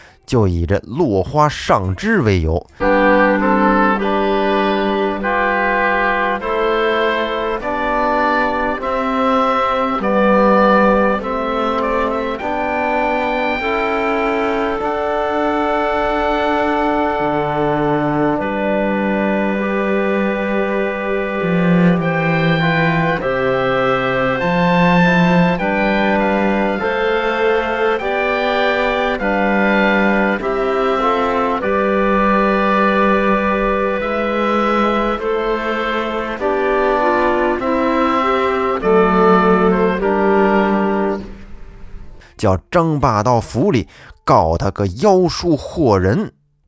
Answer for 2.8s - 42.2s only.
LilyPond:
<<
  \new Staff \with { instrumentName = "oboe" } { \time 4/4 \tempo 4 = 50 g'8 a'8 b'4 g'4 c''4 | d''4 e''4 d''4 e''8 d''16 e''16 | g''2 fis''2~ | fis''4 d''2. |
g''4 e''4 a''4 g''8 f''8~ | f''4 g''4 f''4 e''4 | d''2 e''4 c''4 | d''4 e''4 d''8. c''16 ais'4 | }
  \new Staff \with { instrumentName = "clarinet" } { \time 4/4 d'4 g'4 b'4 a'4 | g'1~ | g'4 a'2.~ | a'4 b'2. |
c''8 b'8 c''2 b'4 | c''4 d''4 b'4 g'8 a'8 | b'2. a'4 | g'8 f'8 e'8 g'8 a'4 g'4 | }
  \new Staff \with { instrumentName = "trombone" } { \time 4/4 b8 c'8 d'4 f'4 e'4 | d'4 c'4 b4 c'4 | d'4 e'4 d'2~ | d'2 g'2~ |
g'8 f'8 g'4 f'8 e'8 d'4 | a'4 g'4 d'4 e'8 f'8 | g'2 e'2 | d'4 c'4 a4 d'4 | }
  \new Staff \with { instrumentName = "cello" } { \time 4/4 g2. a4 | b4 c'4 g4 a4 | b4 cis'4 d'2 | d4 g2~ g8 f8 |
e4 c4 f4 g4 | a4 b4 g4 c'4 | g2 gis4 a4 | b4 c'4 fis4 g4 | }
>>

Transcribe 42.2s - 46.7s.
叫张霸到府里告他个妖术惑人。